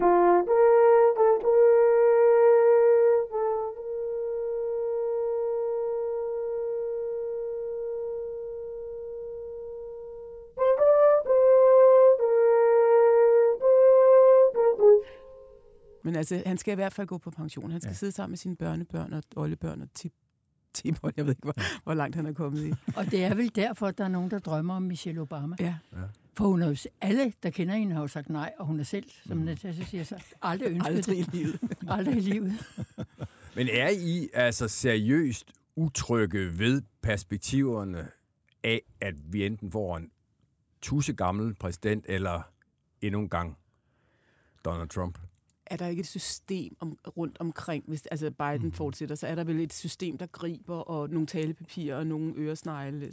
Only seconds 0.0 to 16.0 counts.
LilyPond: \new Staff \with { instrumentName = "horn" } { \time 4/4 \tempo 4 = 128 f'4 ais'4. a'8 ais'4~ | ais'2. a'4 | ais'1~ | ais'1~ |
ais'1~ | ais'2~ ais'8 c''8 d''4 | c''2 ais'2~ | ais'4 c''2 ais'8 gis'8 | }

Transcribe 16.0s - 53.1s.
Men altså, han skal i hvert fald gå på pension. Han skal Ja. ja. sidde sammen med sine børnebørn og oldebørn og tip, tip jeg ved ikke, hvor, hvor langt han er kommet i. Og det er vel derfor, at der er nogen, der drømmer om Michelle Obama. Ja. For hun har jo, alle, der kender hende, har jo sagt nej, og hun har selv, som Natasha siger, så aldrig ønsket Aldrig i det. livet. Aldrig i livet. Men er I altså seriøst utrygge ved perspektiverne af, at vi enten får en tusse gammel præsident, eller endnu en gang Donald Trump? er der ikke et system om, rundt omkring, hvis altså Biden mm. fortsætter, så er der vel et system, der griber, og nogle talepapirer og nogle øresnegle,